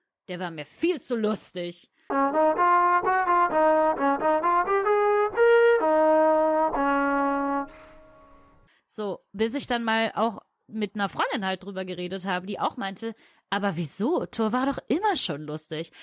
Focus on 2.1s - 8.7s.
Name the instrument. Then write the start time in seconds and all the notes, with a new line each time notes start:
trombone
2.10 C#4
2.33 D#4
2.57 F4
3.05 F#4
3.26 F4
3.50 D#4
3.97 C#4
4.20 D#4
4.42 F4
4.66 G4
4.84 G#4
5.36 A#4
5.80 D#4
6.74 C#4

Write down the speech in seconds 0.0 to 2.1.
der war mir viel zu lustig.